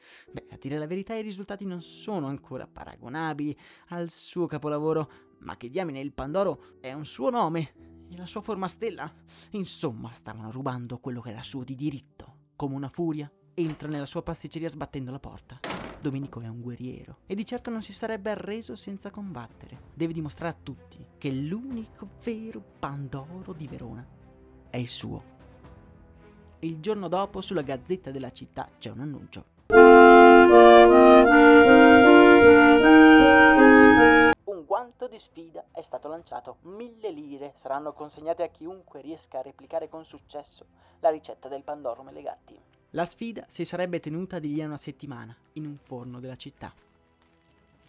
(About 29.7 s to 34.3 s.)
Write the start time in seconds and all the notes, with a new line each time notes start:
29.70 A3 C4 F4 F5
30.48 A#3 D5
30.88 C4 D#5
31.23 D4 A#4 F5
31.64 C4 D#4
32.02 D4 F4
32.41 A#3 D4
32.79 D#4 G5
33.19 C#4
33.55 C4 G#4 G#5
33.94 A#3 A#4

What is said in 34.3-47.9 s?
un guanto di sfida è stato lanciato. Mille lire saranno consegnate a chiunque riesca a replicare con successo la ricetta del Pandoro Melegatti. La sfida si sarebbe tenuta di lì a una settimana, in un forno della città.